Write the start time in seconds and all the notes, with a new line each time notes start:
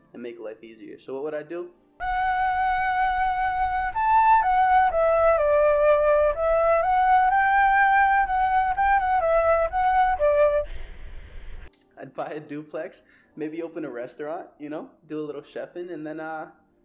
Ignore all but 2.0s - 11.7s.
2.00 F#5
3.94 A5
4.42 F#5
4.91 E5
5.37 D5
6.35 E5
6.82 F#5
7.30 G5
8.26 F#5
8.76 G5
8.99 F#5
9.20 E5
9.70 F#5
10.18 D5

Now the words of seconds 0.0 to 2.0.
and make life easier. So what would I do?